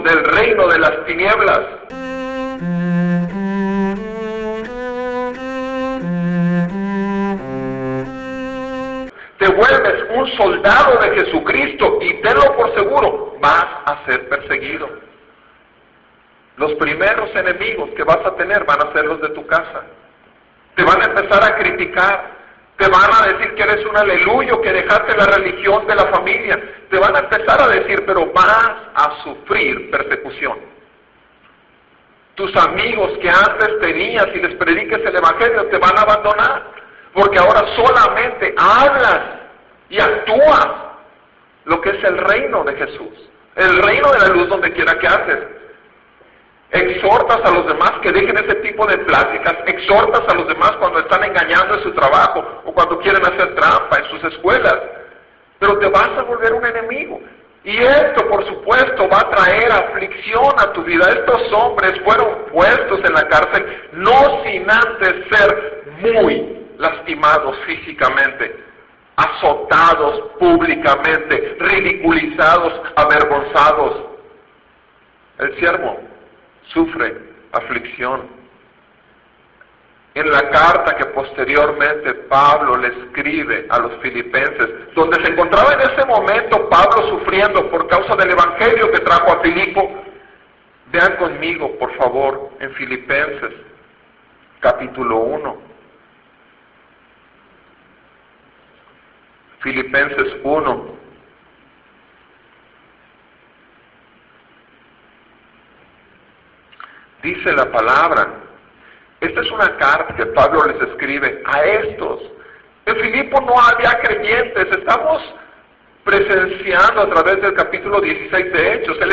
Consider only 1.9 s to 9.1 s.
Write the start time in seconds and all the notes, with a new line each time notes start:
1.90 C4
2.60 F3
3.31 G3
3.96 A3
4.66 B3
5.36 C4
6.01 F3
6.70 G3
7.39 C3
8.05 C4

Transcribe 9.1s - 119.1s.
te vuelves un soldado de Jesucristo y tenlo por seguro, vas a ser perseguido. Los primeros enemigos que vas a tener van a ser los de tu casa. Te van a empezar a criticar, te van a decir que eres un aleluyo, que dejaste la religión de la familia. Te van a empezar a decir, pero vas a sufrir persecución. Tus amigos que antes tenías y les prediques el Evangelio te van a abandonar, porque ahora solamente hablas y actúas lo que es el reino de Jesús, el reino de la luz donde quiera que haces. Exhortas a los demás que dejen ese tipo de pláticas, exhortas a los demás cuando están engañando en su trabajo o cuando quieren hacer trampa en sus escuelas, pero te vas a volver un enemigo. Y esto, por supuesto, va a traer aflicción a tu vida. Estos hombres fueron puestos en la cárcel no sin antes ser muy lastimados físicamente, azotados públicamente, ridiculizados, avergonzados. El siervo sufre aflicción. En la carta que posteriormente Pablo le escribe a los filipenses, donde se encontraba en ese momento Pablo sufriendo por causa del Evangelio que trajo a Filipo, vean conmigo, por favor, en Filipenses, capítulo 1. Filipenses 1, dice la palabra. Esta es una carta que Pablo les escribe a estos. En Filipo no había creyentes, estamos presenciando a través del capítulo 16 de Hechos el